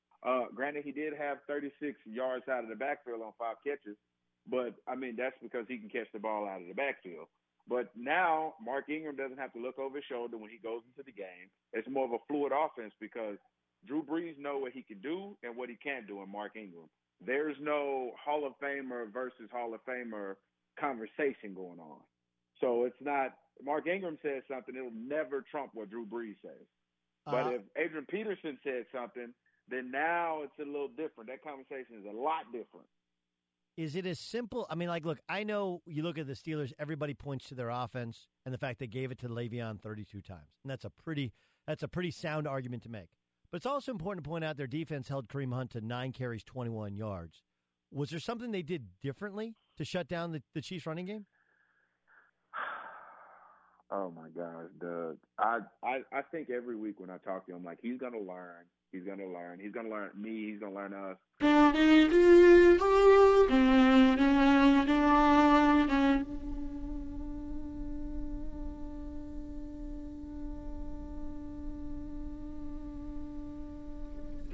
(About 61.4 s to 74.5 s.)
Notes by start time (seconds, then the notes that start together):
61.41 D4
61.74 D#4
62.10 F4
62.78 G4
63.49 C4
64.17 C#4
64.87 D4
65.88 C#4
66.22 D4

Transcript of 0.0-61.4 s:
Uh, granted, he did have 36 yards out of the backfield on five catches, but I mean that's because he can catch the ball out of the backfield. But now Mark Ingram doesn't have to look over his shoulder when he goes into the game. It's more of a fluid offense because Drew Brees know what he can do and what he can't do in Mark Ingram. There's no Hall of Famer versus Hall of Famer conversation going on. So it's not Mark Ingram says something, it'll never trump what Drew Brees says. But Uh, if Adrian Peterson said something, then now it's a little different. That conversation is a lot different. Is it as simple? I mean, like, look, I know you look at the Steelers. Everybody points to their offense and the fact they gave it to Le'Veon 32 times, and that's a pretty that's a pretty sound argument to make. But it's also important to point out their defense held Kareem Hunt to nine carries, 21 yards. Was there something they did differently to shut down the, the Chiefs' running game? Oh my gosh, Doug. I, I I think every week when I talk to him, like he's gonna learn. He's gonna learn. He's gonna learn me. He's gonna learn us,